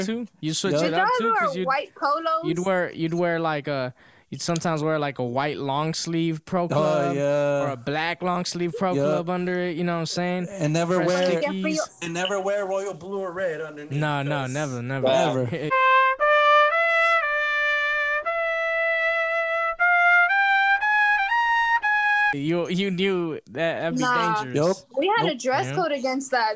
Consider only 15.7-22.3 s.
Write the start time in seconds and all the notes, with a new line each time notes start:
15.70 C5
16.19 D5
16.71 E5
17.21 D5
18.24 E5
19.78 F5
20.28 G5
20.80 G#5
21.18 G5
21.28 A#5
21.82 G#5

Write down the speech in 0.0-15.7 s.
up too. You switch Yep. it up y'all too, ever because wear you'd white polos? you'd wear you'd wear like a you'd sometimes wear like a white long sleeve pro club Oh, yeah. or a black long sleeve pro Yep. club under it. You know what I'm saying? and never Fresh wear Yeah, for you- Dickies. and never wear royal blue or red underneath. No, no, never, never, Never.